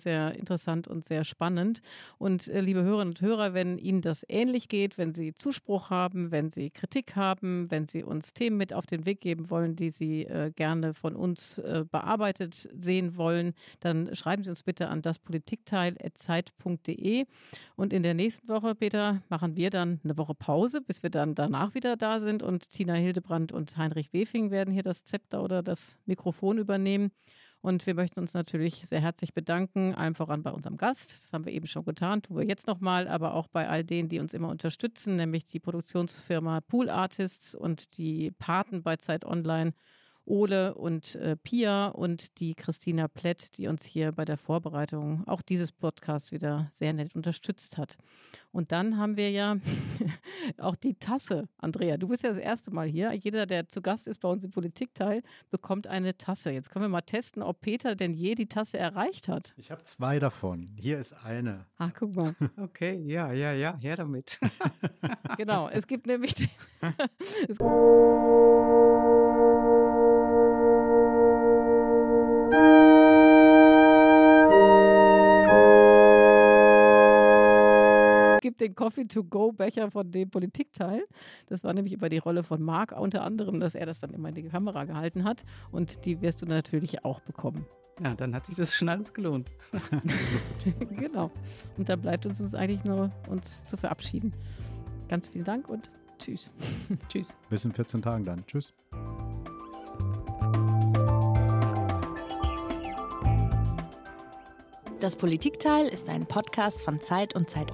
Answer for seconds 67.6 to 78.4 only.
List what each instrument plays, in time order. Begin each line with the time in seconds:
67.60 tuba A#3, trombone D4, horn A#4, trumpet F5
72.50 trombone D#4, tuba D#4, trumpet G5
74.48 tuba G3, trumpet A#5
75.47 tuba G#3, horn C5, trumpet G#5